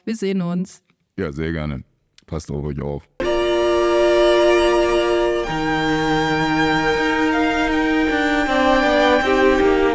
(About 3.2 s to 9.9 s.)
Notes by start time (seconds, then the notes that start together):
3.20 A#3 F4 D5 A#5
5.43 D#3 D#4 A#4 G5
6.95 D#4
7.32 F5
7.72 G5
8.10 D4
8.46 C4 D4 D5
8.83 B3
9.21 C4 D#4 G4
9.61 A#3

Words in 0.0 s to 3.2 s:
Wir sehen uns. Ja, sehr gerne. Passt auf euch auf.